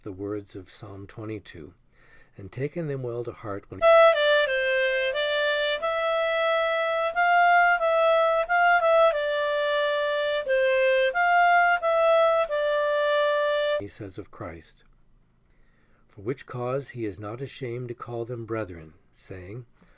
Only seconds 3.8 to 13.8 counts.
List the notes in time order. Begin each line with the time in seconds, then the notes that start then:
3.81 E5
4.13 D5
4.47 C5
5.13 D5
5.80 E5
7.14 F5
7.78 E5
8.48 F5
8.81 E5
9.12 D5
10.45 C5
11.13 F5
11.80 E5
12.48 D5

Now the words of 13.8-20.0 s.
he says of Christ, For which cause he is not ashamed to call them brethren, saying,